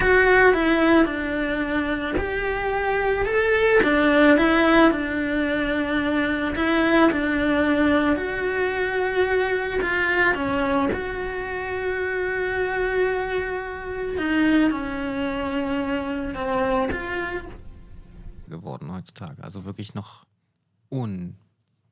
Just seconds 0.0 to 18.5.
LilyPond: \new Staff \with { instrumentName = "cello" } { \time 4/4 \tempo 4 = 110 fis'4 e'4 d'2 | g'2 a'4 d'4 | e'4 d'2. | e'4 d'2 fis'4~ |
fis'2 f'4 cis'4 | fis'1~ | fis'2 dis'4 cis'4~ | cis'2 c'4 f'4 | }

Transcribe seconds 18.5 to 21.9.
geworden heutzutage. Also wirklich noch un.